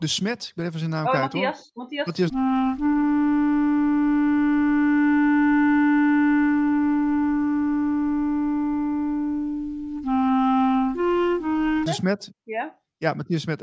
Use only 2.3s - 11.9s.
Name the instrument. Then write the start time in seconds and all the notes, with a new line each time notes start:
clarinet
2.30 C4
2.76 D4
10.04 C4
10.94 F4
11.40 D#4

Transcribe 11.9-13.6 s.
de Smet. Ja? Ja, Matthias Smet.